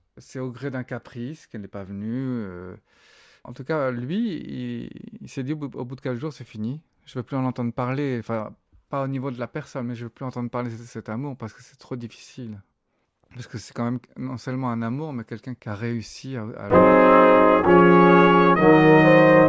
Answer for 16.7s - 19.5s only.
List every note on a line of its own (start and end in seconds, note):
16.70 17.64 F#3
16.70 17.63 C4
16.70 17.62 D#4
16.70 17.66 G#4
17.63 18.58 F3
17.63 18.58 C#4
17.63 18.56 G#4
17.63 18.55 C#5
18.55 19.49 D#3
18.55 19.49 F#3
18.55 19.03 A#4
18.55 19.49 D#5
19.03 19.49 C5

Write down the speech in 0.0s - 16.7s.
C'est au gré d'un caprice qu'elle n'est pas venue. Euh. En tout cas, lui, il, s'est dit au bout, de quatre jours, c'est fini. Je veux plus en entendre parler. Enfin, pas au niveau de la personne, mais je veux plus entendre parler de cet amour parce que c'est trop difficile. Parce que c'est quand même non seulement un amour, mais quelqu'un qui a réussi à,